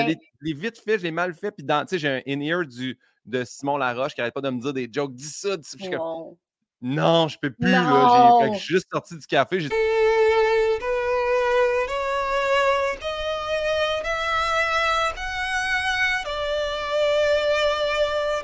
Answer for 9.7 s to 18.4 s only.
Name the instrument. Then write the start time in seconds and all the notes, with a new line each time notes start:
violin
9.70 A4
10.80 B4
11.87 C#5
13.01 D#5
14.03 E5
15.16 F#5
16.25 D5